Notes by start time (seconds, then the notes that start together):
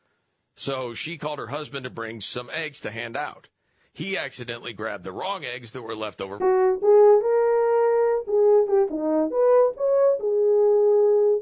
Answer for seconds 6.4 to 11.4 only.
6.40 F#4
6.82 G#4
7.21 A#4
8.27 G#4
8.67 G4
8.90 D#4
9.30 B4
9.77 C#5
10.19 G#4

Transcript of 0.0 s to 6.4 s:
So she called her husband to bring some eggs to hand out. He accidentally grabbed the wrong eggs that were left over